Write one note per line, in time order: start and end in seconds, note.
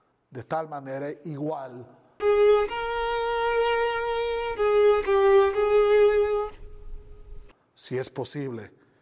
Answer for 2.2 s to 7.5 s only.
2.20 2.68 G#4
2.68 4.56 A#4
4.56 5.04 G#4
5.06 5.53 G4
5.54 6.49 G#4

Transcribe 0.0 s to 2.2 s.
De tal manera igual,